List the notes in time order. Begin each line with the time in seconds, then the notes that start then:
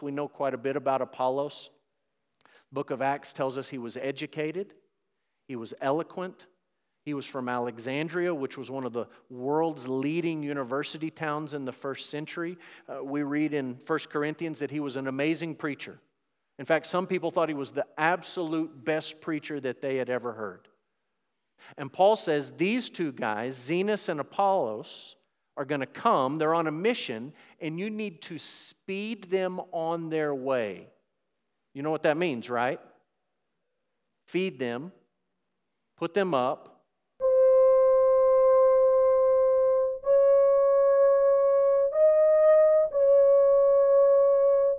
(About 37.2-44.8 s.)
37.20 C5
40.03 C#5
41.92 D#5
42.91 C#5